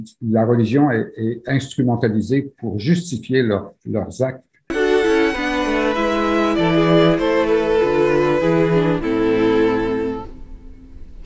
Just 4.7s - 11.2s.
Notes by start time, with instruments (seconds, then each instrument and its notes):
4.70 cello D4, viola F#4, violin A4 F#5
5.03 cello C#4, viola E4
5.33 cello B3, viola D4, violin B4
5.65 cello A3
5.95 cello G#3, viola E4, violin E5
6.55 cello E3, violin A4 D5
6.74 violin G#4
7.18 cello A3, violin A4 C5
7.46 violin B4
7.79 cello D3, viola F4
8.39 cello E3, viola E4, violin G#4
8.73 viola D4
8.98 cello A2, viola C4, violin E4 A4